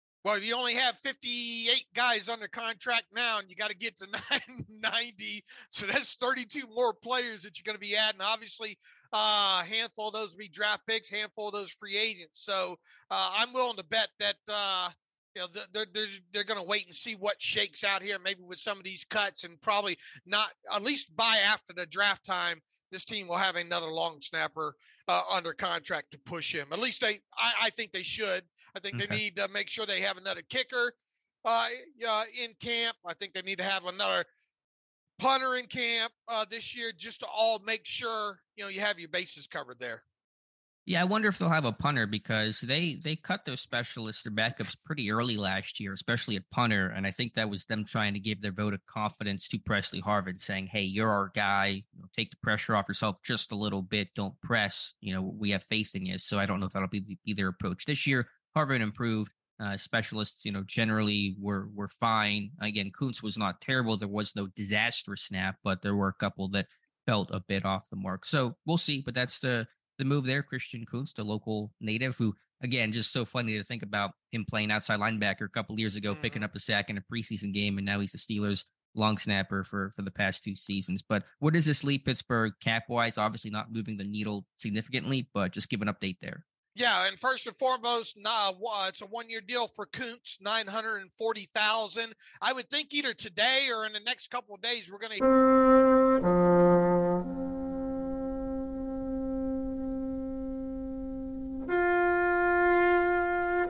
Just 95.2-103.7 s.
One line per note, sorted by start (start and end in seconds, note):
95.20 96.20 C4
96.22 97.22 F3
97.22 101.67 C4
101.67 103.67 F4